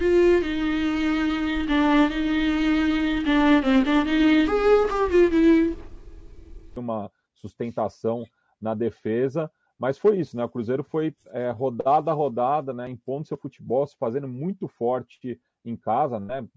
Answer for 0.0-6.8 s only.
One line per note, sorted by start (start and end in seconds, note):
0.00 0.42 F4
0.42 1.67 D#4
1.68 2.09 D4
2.09 3.24 D#4
3.25 3.62 D4
3.62 3.83 C4
3.85 4.05 D4
4.05 4.47 D#4
4.47 4.88 G#4
4.90 5.10 G4
5.10 5.31 F4
5.31 5.72 E4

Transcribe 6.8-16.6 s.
uma sustentação na defesa. Mas foi isso, né? O Cruzeiro foi é, rodada a rodada, né? Impondo seu futebol, se fazendo muito forte em casa, né?